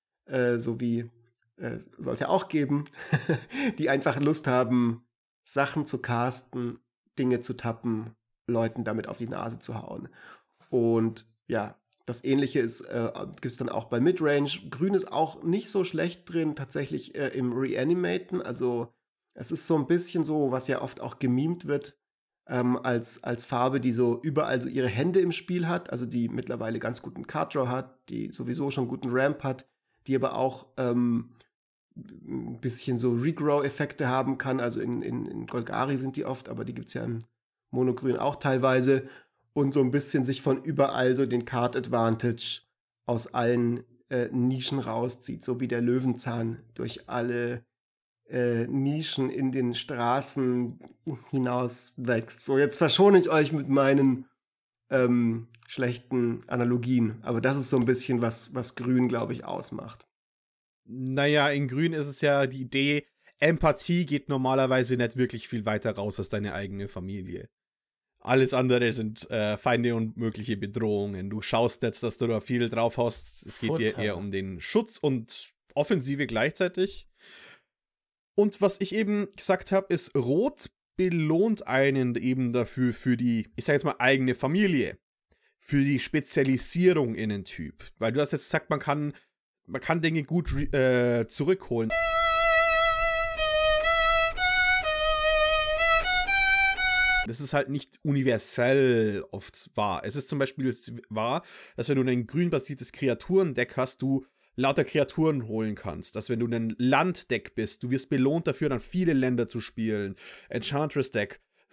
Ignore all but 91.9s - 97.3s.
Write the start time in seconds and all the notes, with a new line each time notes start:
91.90 E5
93.36 D#5
93.82 E5
94.37 F#5
94.83 D#5
95.78 E5
96.04 F#5
96.26 G5
96.76 F#5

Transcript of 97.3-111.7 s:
Das ist halt nicht universell oft wahr. Es ist zum Beispiel wahr, dass wenn du ein grün-basiertes Kreaturendeck hast, du lauter Kreaturen holen kannst. Dass wenn du ein Landdeck bist, du wirst belohnt dafür, dann viele Länder zu spielen. Enchantress-Deck,